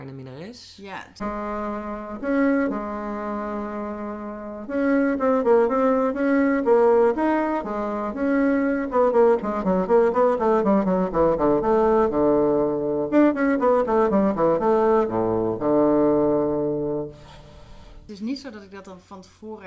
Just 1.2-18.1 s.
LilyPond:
\new Staff \with { instrumentName = "bassoon" } { \time 4/4 \tempo 4 = 121 gis2 cis'4 gis4~ | gis2. cis'4 | c'8 ais8 c'4 cis'4 ais4 | dis'4 gis4 cis'4. b8 |
ais8 gis8 fis8 ais8 b8 a8 g8 fis8 | e8 d8 a4 d2 | d'8 cis'8 b8 a8 g8 e8 a4 | a,4 d2. | }